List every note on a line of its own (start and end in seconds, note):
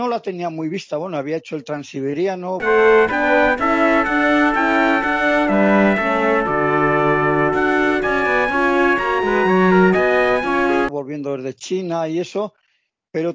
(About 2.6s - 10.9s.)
2.60 3.08 A3
2.60 3.09 A4
2.60 3.08 C5
2.60 3.08 F#5
3.08 3.58 B3
3.08 3.57 D4
3.08 3.56 B4
3.08 3.58 G5
3.58 4.06 C#4
3.58 4.06 E4
3.58 5.50 A4
3.58 4.04 E5
4.04 4.55 D4
4.04 4.54 D4
4.04 4.52 F#5
4.54 5.03 C#4
4.54 5.02 E4
4.54 5.03 G5
5.03 5.98 D4
5.03 5.49 D4
5.03 5.48 F#5
5.48 5.97 G3
5.48 5.96 B4
5.48 6.44 E5
5.96 6.45 A3
5.96 6.46 C#4
5.96 8.00 A4
6.45 7.53 D3
6.45 8.50 F#4
6.45 7.54 D5
7.53 8.01 D4
7.53 8.02 F#5
8.02 8.25 C#4
8.02 8.50 D5
8.02 8.98 G#5
8.25 8.49 B3
8.49 8.97 C#4
8.49 9.00 F4
8.49 9.23 C#5
8.98 9.22 A#3
8.98 10.42 F#4
8.98 9.93 A#5
9.22 9.45 G#3
9.22 9.47 B4
9.45 9.93 F#3
9.45 9.71 C#5
9.71 9.92 A#4
9.92 10.43 B3
9.92 10.40 D#5
9.92 10.89 G#5
10.42 10.89 C#4
10.42 10.89 F4
10.42 10.68 C#5
10.69 10.89 G#4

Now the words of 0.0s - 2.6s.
no la tenía muy vista. Bueno, había hecho el transiberiano,